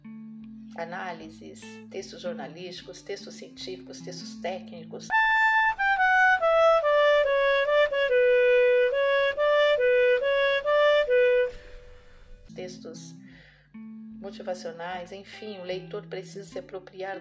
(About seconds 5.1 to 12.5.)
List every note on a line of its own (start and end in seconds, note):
5.10 5.73 A5
5.77 5.97 G5
5.97 6.39 F#5
6.39 6.82 E5
6.82 7.24 D5
7.24 7.66 C#5
7.66 7.87 D5
7.91 8.09 C#5
8.09 8.91 B4
8.91 9.33 C#5
9.36 9.77 D5
9.77 10.19 B4
10.20 10.63 C#5
10.64 11.06 D5
11.06 11.49 B4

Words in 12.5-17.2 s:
textos motivacionais, enfim, o leitor precisa se apropriar